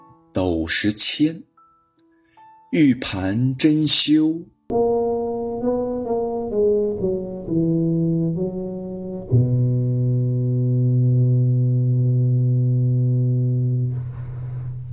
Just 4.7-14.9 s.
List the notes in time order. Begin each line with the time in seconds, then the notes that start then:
4.70 A#3
5.61 B3
6.05 A#3
6.50 G#3
7.00 F#3
7.47 E3
8.35 F#3
9.31 B2